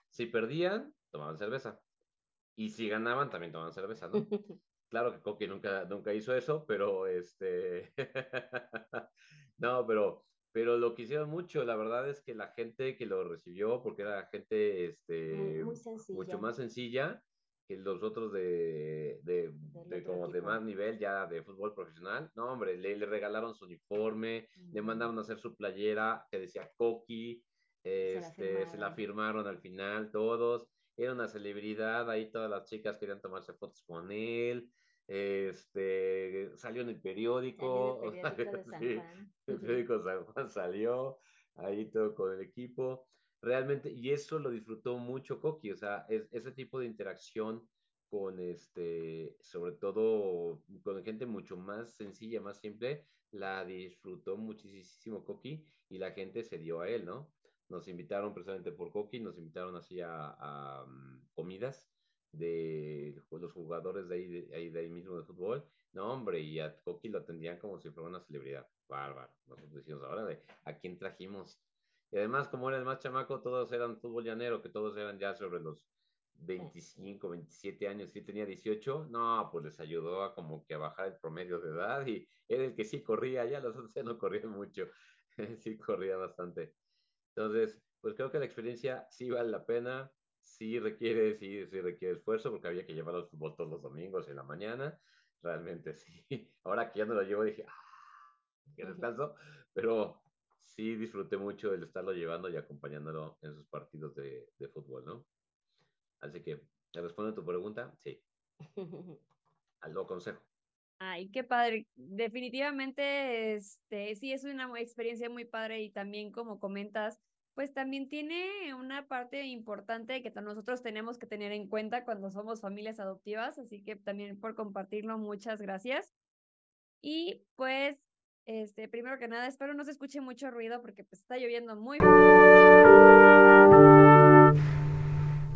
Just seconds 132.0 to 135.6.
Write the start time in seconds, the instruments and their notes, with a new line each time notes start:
132.00 tuba F#3, trombone D4, horn A4, trumpet D5
132.83 tuba G3, trumpet A#4
133.26 horn G4
133.70 tuba D3, trumpet A4
134.11 horn F#4